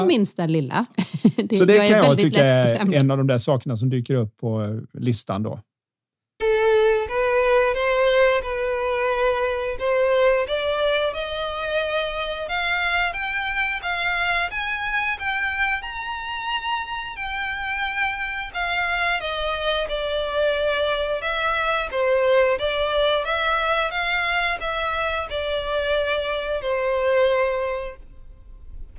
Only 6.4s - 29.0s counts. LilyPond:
\new Staff \with { instrumentName = "violin" } { \time 4/4 \tempo 4 = 89 a'4 b'4 c''4 b'4~ | b'4 c''4 d''4 dis''4~ | dis''4 f''4 g''4 f''4 | gis''4 g''4 ais''2 |
g''2 f''4 dis''4 | d''2 e''4 c''4 | d''4 e''4 f''4 e''4 | d''2 c''2 | }